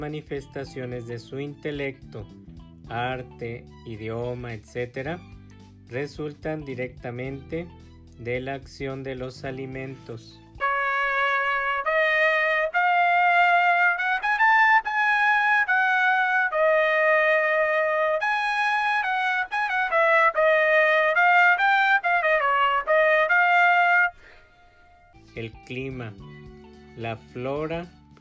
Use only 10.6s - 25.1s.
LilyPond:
\new Staff \with { instrumentName = "trumpet" } { \time 4/4 \tempo 4 = 142 cis''2. dis''4~ | dis''4 f''2. | fis''8 gis''8 a''4 gis''2 | fis''2 dis''2~ |
dis''2 gis''2 | fis''4 gis''8 fis''8 e''4 dis''4~ | dis''4 f''4 g''4 f''8 dis''8 | cis''4 dis''4 f''2 | }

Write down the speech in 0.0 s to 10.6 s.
manifestaciones de su intelecto, arte, idioma, etc., resultan directamente de la acción de los alimentos,